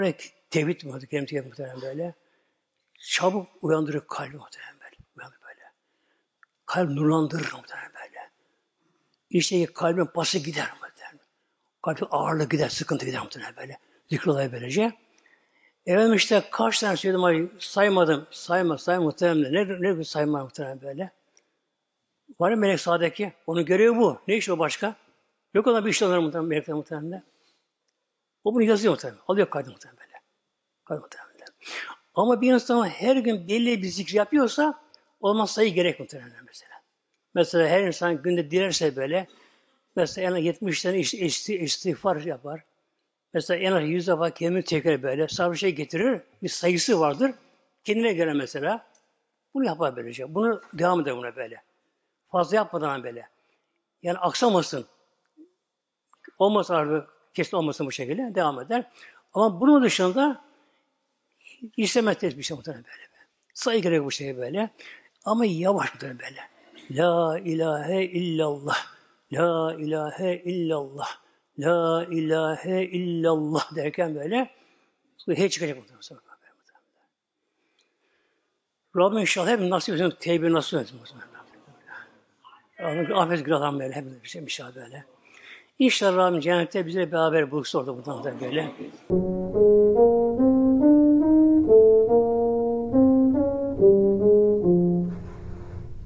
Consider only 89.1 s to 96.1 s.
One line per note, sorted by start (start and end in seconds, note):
89.10 89.53 F#3
89.53 89.95 G#3
89.95 90.37 A#3
90.37 90.80 C4
90.80 91.20 D4
91.20 91.62 D#4
91.67 92.07 A3
92.07 92.92 A#3
92.92 93.33 C4
93.33 93.76 C#4
93.79 94.19 G3
94.19 94.62 G#3
94.63 95.06 F3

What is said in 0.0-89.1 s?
ya tevhid muhtemelen muhtemelen böyle. Çabuk uyandırır kalbi muhtemelen böyle. Böyle. Kalp nurlandırır muhtemelen böyle. İşte kalbin pası gider muhtemelen. Kalbin ağırlığı gider, sıkıntı gider muhtemelen böyle. Zikrolay böylece. Efendim işte kaç tane söyledim ay saymadım. Sayma, sayma muhtemelen. Ne, ne sayma muhtemelen böyle. Var ya melek sağdaki. Onu görüyor bu. Ne iş o başka? Yok ona bir iş onlar muhtemelen melekler muhtemelen. O bunu yazıyor muhtemelen. Alıyor kaydı muhtemelen böyle. Kaydı muhtemelen. Ama bir insan her gün belli bir zikir yapıyorsa olmaz sayı gerek muhtemelen mesela. Mesela her insan günde dilerse böyle mesela en az 70 tane istiğfar yapar. Mesela en az 100 defa kendini tekrar böyle sabır şey getirir. Bir sayısı vardır. Kendine göre mesela. Bunu yapar böylece. Bunu devam eder buna böyle. Fazla yapmadan böyle. Yani aksamasın. Olmasa harbi kesin olmasın bu şekilde devam eder. Ama bunun dışında istemez bir şey muhtemelen böyle. Sayı gerek bu şey böyle. Ama yavaş muhtemelen böyle. La ilahe illallah. La ilahe illallah. La ilahe illallah derken böyle hiç çıkacak muhtemelen. Rabbim inşallah hep nasip etsin, tevbe nasip etsin. Afet günahdan böyle, hep bir şey inşallah böyle. İnşallah Rabbim cennette bize beraber bulursa orada bundan da böyle.